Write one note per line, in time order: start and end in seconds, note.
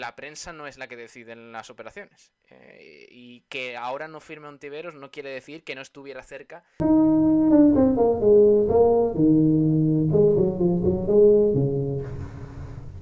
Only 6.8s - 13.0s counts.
6.80 7.50 D#4
7.50 7.74 D4
7.75 7.97 C4
7.97 8.20 A#3
8.20 8.67 G#3
8.68 9.14 A#3
9.14 10.09 D#3
10.12 10.35 G#3
10.37 10.58 F#3
10.58 10.82 F3
10.84 11.07 F#3
11.07 11.54 G#3
11.54 12.01 C#3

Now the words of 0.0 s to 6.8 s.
la prensa no es la que decide en las operaciones. Eh, y que ahora no firme Ontiveros no quiere decir que no estuviera cerca